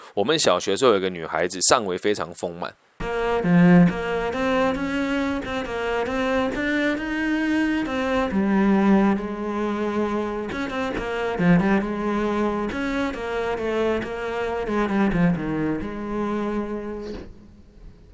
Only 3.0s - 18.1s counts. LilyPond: \new Staff \with { instrumentName = "cello" } { \time 4/4 \tempo 4 = 136 ais4 f4 ais4 c'4 | cis'4. c'8 ais4 c'4 | d'4 dis'2 c'4 | g2 gis2~ |
gis4 cis'8 c'8 ais4 f8 g8 | gis2 cis'4 ais4 | a4 ais4. gis8 g8 f8 | dis4 gis2. | }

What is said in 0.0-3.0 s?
我们小学时候，有一个女孩子上围非常丰满，